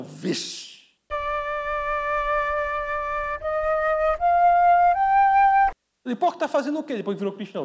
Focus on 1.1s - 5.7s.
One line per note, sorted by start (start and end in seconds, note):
1.10 3.39 D5
3.40 4.17 D#5
4.18 4.94 F5
4.94 5.70 G5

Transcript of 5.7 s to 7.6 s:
E por que está fazendo o quê depois que virou cristão?